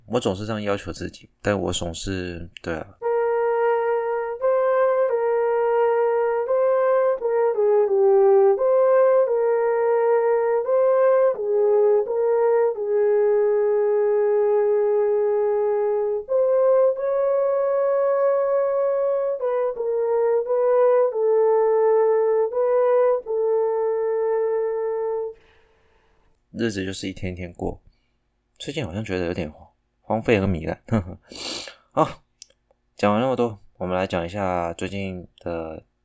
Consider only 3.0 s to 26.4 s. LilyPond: \new Staff \with { instrumentName = "horn" } { \time 4/4 \tempo 4 = 86 ais'2 c''4 ais'4~ | ais'4 c''4 ais'8 gis'8 g'4 | c''4 ais'2 c''4 | gis'4 ais'4 gis'2~ |
gis'2. c''4 | cis''2.~ cis''8 b'8 | ais'4 b'4 a'2 | b'4 a'2. | }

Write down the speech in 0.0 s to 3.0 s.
我总是这样要求自己，但我总是对啊，